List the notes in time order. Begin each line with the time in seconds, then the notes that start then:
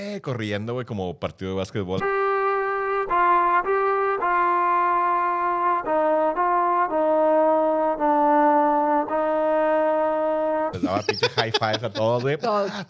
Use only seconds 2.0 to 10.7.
2.00 G4
3.09 F4
3.64 G4
4.20 F4
5.85 D#4
6.35 F4
6.89 D#4
7.98 D4
9.09 D#4